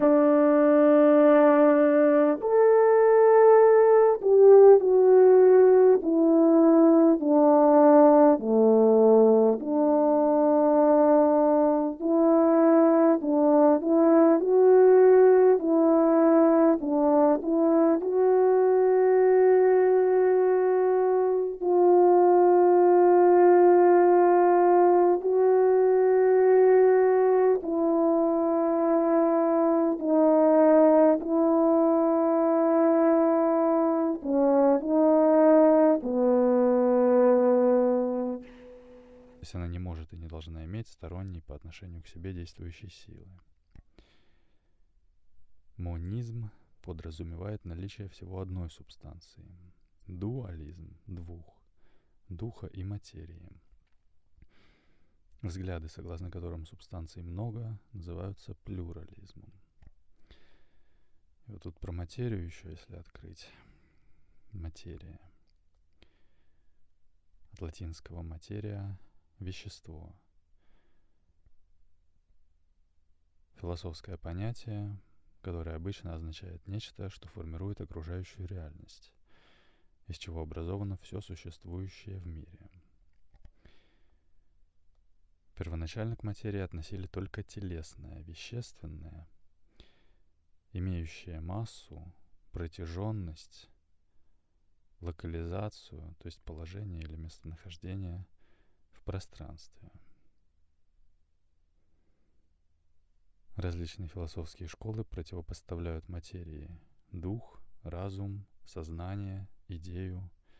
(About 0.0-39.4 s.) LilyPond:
\new Staff \with { instrumentName = "horn" } { \time 4/4 \tempo 4 = 50 d'2 a'4. g'8 | fis'4 e'4 d'4 a4 | d'2 e'4 d'8 e'8 | fis'4 e'4 d'8 e'8 fis'4~ |
fis'2 f'2~ | f'4 fis'2 e'4~ | e'4 dis'4 e'2~ | e'8 cis'8 dis'4 b2 | }